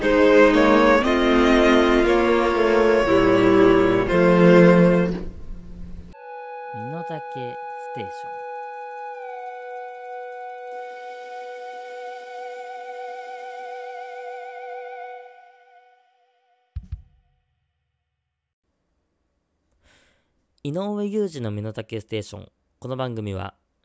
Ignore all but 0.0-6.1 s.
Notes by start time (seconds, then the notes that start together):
0.00 G#3 D#4 C5
0.53 A#3 C#5
1.01 A3 C4 F4 D#5
2.03 A#3 C#5
2.55 A3
3.04 A#2 G3 E4
4.06 F3 A3 F4 C5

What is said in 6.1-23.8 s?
二の身の丈ステーション井上裕二の身の丈ステーション。この番組は、